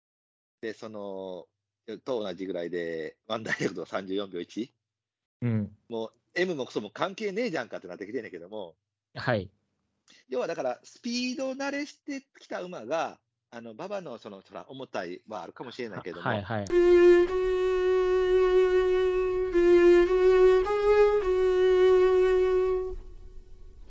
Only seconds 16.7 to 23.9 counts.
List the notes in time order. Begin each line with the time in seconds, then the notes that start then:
16.70 F4
17.28 F#4
19.53 F4
20.06 F#4
20.65 G#4
21.22 F#4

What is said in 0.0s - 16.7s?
で、その、と同じぐらいで、ワンダイレクト34秒1。うん。もう、M もクソも関係ねえじゃんかってなってきてんねんけども、はい。要はだから、スピード慣れしてきた馬が、あの、馬場のその、ほら、重たいはあるかもしれないけども、はいはいはい。